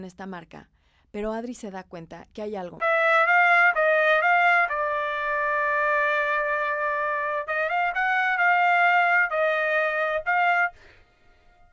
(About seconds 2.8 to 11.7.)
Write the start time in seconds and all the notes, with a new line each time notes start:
2.80 E5
3.26 F5
3.75 D#5
4.21 F5
4.69 D5
7.47 D#5
7.69 F5
7.94 F#5
8.38 F5
9.30 D#5
10.25 F5